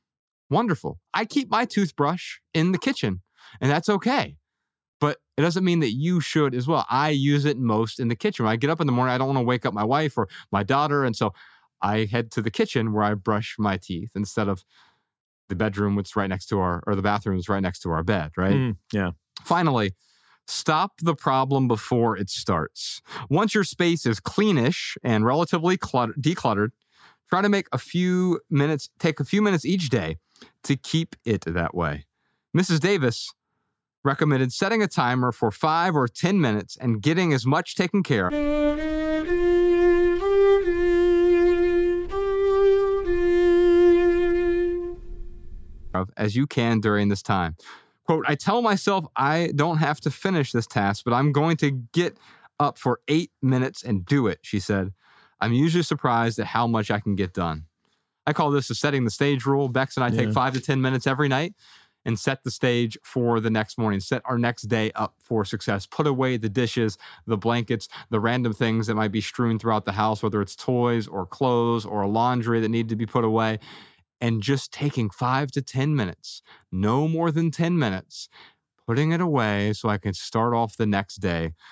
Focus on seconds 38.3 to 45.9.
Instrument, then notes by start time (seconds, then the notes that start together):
viola
38.30 D4
38.77 D#4
39.26 F4
40.20 G4
40.62 F4
42.10 G4
43.04 F4